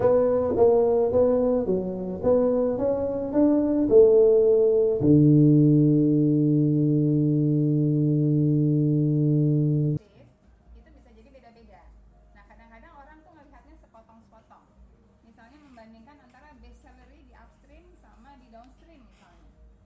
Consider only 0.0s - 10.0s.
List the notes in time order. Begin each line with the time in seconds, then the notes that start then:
0.00 B3
0.56 A#3
1.12 B3
1.65 F#3
2.23 B3
2.78 C#4
3.33 D4
3.89 A3
5.01 D3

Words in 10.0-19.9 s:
services itu bisa jadi beda-beda. Nah, kadang-kadang orang tuh melihatnya sepotong-sepotong. Misalnya membandingkan antara base salary di upstream sama di downstream misalnya.